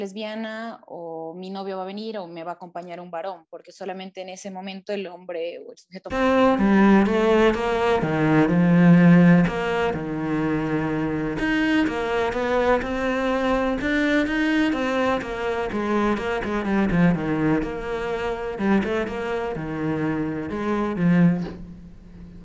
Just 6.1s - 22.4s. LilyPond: \new Staff \with { instrumentName = "cello" } { \time 4/4 \tempo 4 = 125 c'4 g4 a4 ais4 | dis4 f2 ais4 | dis2. dis'4 | ais4 b4 c'2 |
d'4 dis'4 c'4 ais4 | gis4 ais8 gis8 g8 f8 dis4 | ais2 g8 a8 ais4 | dis2 gis4 f4 | }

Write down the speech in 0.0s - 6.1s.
lesbiana, o mi novio va a venir, o me va a acompañar un varón, porque solamente en ese momento el hombre o el sujeto